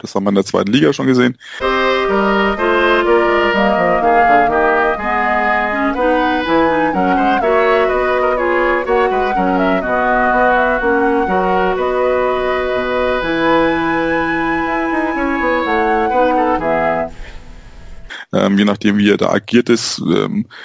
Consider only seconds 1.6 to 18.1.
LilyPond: <<
  \new Staff \with { instrumentName = "flute" } { \time 4/4 \tempo 4 = 124 dis''2. d''4 | dis''4 f''4 dis''2~ | dis''4 fis''4 gis''4 fis''4 | e''4 dis''4 cis''4 fis''4~ |
fis''8 e''8 dis''4. e''8 fis''4~ | fis''4 dis''2. | gis''1~ | gis''4 fis''2 e''4 | }
  \new Staff \with { instrumentName = "oboe" } { \time 4/4 c''4 ais'4 c''4 ais'4~ | ais'4 gis'4 g'4 gis'4~ | gis'4 b'2 ais'8 c''8 | cis''4 b'8. ais'16 gis'4 cis''8 b'8 |
ais'4 fis'2. | ais'4 b'2.~ | b'1 | cis''2 b'8 a'8 gis'4 | }
  \new Staff \with { instrumentName = "clarinet" } { \time 4/4 g'2 f'2 | ais2. b4~ | b8 cis'8 dis'4 e'8 dis'8 cis'4 | fis'2 f'4 fis'4 |
cis'4 b2 cis'4 | fis'1 | e'1~ | e'2 dis'4 b4 | }
  \new Staff \with { instrumentName = "bassoon" } { \time 4/4 c'4 g4 a4 ais8 gis8 | g8 f8 dis8 d8 dis4 gis4~ | gis4 b4 e4 fis8 gis8 | ais4 b2 ais8 gis8 |
fis4 b,4 b4 ais4 | fis4 b2 b,4 | e2. e'8 dis'8 | cis'8 b8 a4 b4 e4 | }
>>